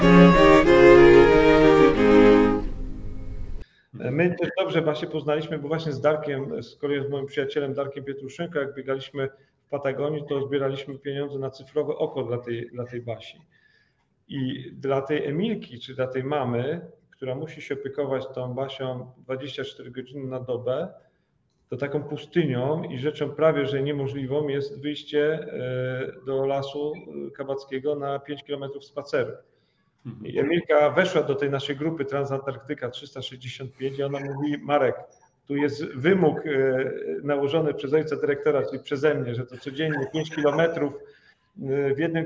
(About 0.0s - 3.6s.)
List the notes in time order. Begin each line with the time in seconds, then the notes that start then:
0.00 F3 C#4 G#4 C#5
0.34 D#3 D#4 G4
0.63 C#3 F4 G#4 C5
0.97 A#4
1.28 D#4
1.34 D#3
1.61 G4
1.77 C#4
1.93 G#2 C4 D#4 G#4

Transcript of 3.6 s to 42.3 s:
My też dobrze Basię poznaliśmy, bo właśnie z Darkiem, z kolei z moim przyjacielem Darkiem Pietruszenko, jak biegaliśmy w Patagonii, to zbieraliśmy pieniądze na cyfrowe oko dla tej, dla tej Basi. I dla tej Emilki, czy dla tej mamy, która musi się opiekować tą Basią 24 godziny na dobę, to taką pustynią i rzeczą prawie, że niemożliwą jest wyjście e, do lasu kabackiego na 5 kilometrów spaceru. I Emilka weszła do tej naszej grupy Transantarktyka 365 i ona mówi, Marek, tu jest wymóg e, nałożony przez ojca dyrektora, czyli przeze mnie, że to codziennie 5 kilometrów e, w jednym